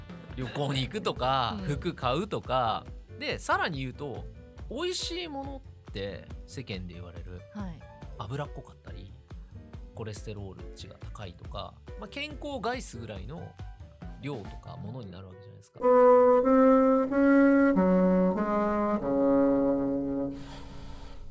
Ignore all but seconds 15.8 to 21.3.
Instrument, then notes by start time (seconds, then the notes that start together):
bassoon
15.80 B3
16.42 C4
17.10 C#4
17.75 F#3
18.34 G#3
19.00 C#3